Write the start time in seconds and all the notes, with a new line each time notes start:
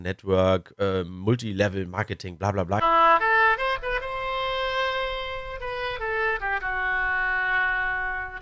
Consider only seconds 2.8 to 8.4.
2.80 E4
3.19 A4
3.57 C5
3.82 B4
4.00 C5
5.60 B4
5.99 A4
6.40 G4
6.61 F#4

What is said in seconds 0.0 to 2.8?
Network, äh, Multilevel Marketing, bla bla bla